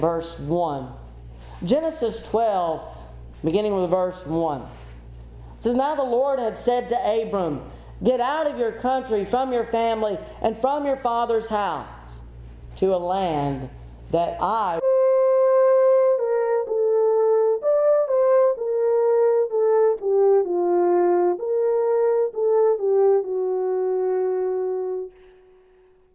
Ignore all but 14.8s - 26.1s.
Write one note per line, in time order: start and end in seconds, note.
14.80 16.18 C5
16.18 16.65 A#4
16.67 17.60 A4
17.62 18.08 D5
18.08 18.55 C5
18.57 19.50 A#4
19.50 19.96 A4
20.01 20.44 G4
20.44 21.38 F4
21.38 22.32 A#4
22.33 22.78 A4
22.78 23.23 G4
23.23 25.10 F#4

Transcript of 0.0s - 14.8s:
verse 1. Genesis 12, beginning with verse 1. It says, Now the Lord had said to Abram, Get out of your country, from your family, and from your father's house, to a land that I